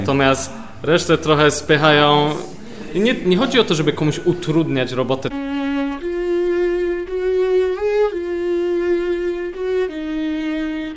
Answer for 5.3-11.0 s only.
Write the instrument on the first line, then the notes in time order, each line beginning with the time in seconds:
viola
5.30 C#4
6.01 F4
7.07 F#4
7.76 G#4
8.12 F4
9.54 F#4
9.88 D#4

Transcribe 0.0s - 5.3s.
Natomiast resztę trochę spychają. I nie, nie chodzi o to, żeby komuś utrudniać robotę.